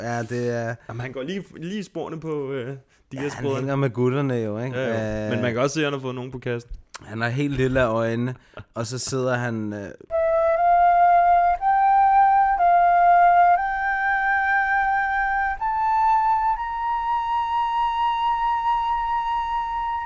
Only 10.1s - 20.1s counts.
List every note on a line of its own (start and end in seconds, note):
10.10 10.56 E5
10.56 11.56 F5
11.59 12.58 G5
12.58 13.56 F5
13.56 15.56 G5
15.59 16.56 A5
16.56 20.06 A#5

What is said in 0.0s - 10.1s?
Ja, det er... Jamen, han går lige, lige sporene på øh, Ja, Dias han hænger med gutterne jo, ikke? Ja, jo. Øh, Men man kan også se, at han har fået nogen på kassen. Han har helt lille af øjnene, og så sidder han øh,